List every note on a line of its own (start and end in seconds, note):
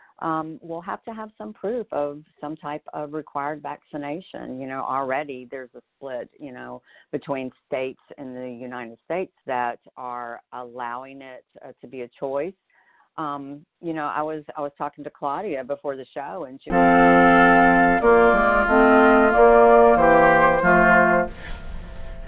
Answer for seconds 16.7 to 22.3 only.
16.70 18.00 F3
16.70 18.01 C4
16.70 18.01 A4
16.70 18.00 F5
18.00 18.32 A#3
18.00 18.67 A#3
18.00 19.98 F4
18.00 18.65 D5
18.32 18.65 G#3
18.67 19.32 A3
18.67 19.29 C4
18.67 19.32 D#5
19.29 20.59 A#3
19.29 19.96 D5
19.36 19.95 A#3
19.95 20.61 E3
19.95 20.62 G4
19.95 21.27 C5
20.61 21.27 F3
20.61 21.27 A3
20.61 21.27 F4